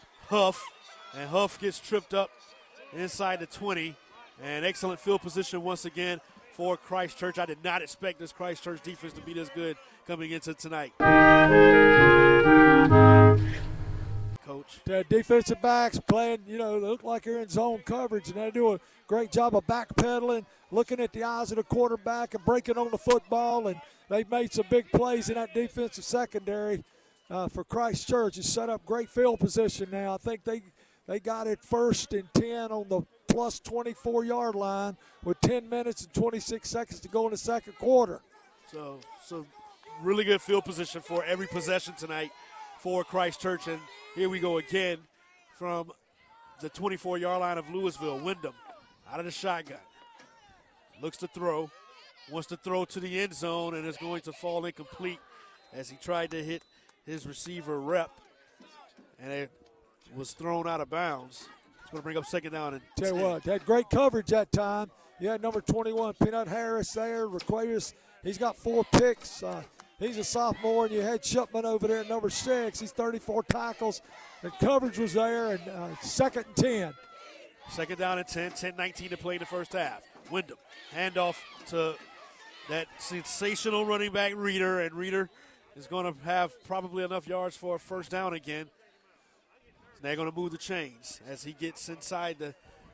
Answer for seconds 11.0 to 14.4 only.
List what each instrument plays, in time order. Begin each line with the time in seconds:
11.00 tuba D#3, clarinet D#4 D#5, oboe G4
11.48 tuba G#3, oboe G#4, clarinet C5
11.72 clarinet A#4
11.96 tuba C#3, clarinet F4
12.42 tuba D#3, clarinet D#4, oboe G4
12.65 clarinet C#4
12.87 tuba G#2, clarinet C4 G#4, oboe D#4